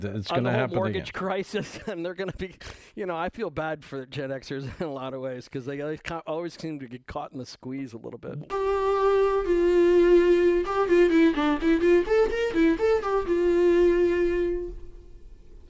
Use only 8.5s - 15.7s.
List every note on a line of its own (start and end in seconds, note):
8.50 9.45 G4
9.45 10.64 F4
10.65 10.88 G4
10.88 11.10 F4
11.10 11.34 E4
11.34 11.58 D4
11.61 11.80 E4
11.80 12.04 F4
12.06 12.30 A4
12.31 12.53 A#4
12.53 12.77 E4
12.78 13.02 A4
13.02 13.26 G4
13.26 14.69 F4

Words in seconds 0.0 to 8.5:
It's going to happen. Mortgage again. crisis, and they're going to be. You know, I feel bad for Gen Xers in a lot of ways because they always seem to get caught in the squeeze a little bit.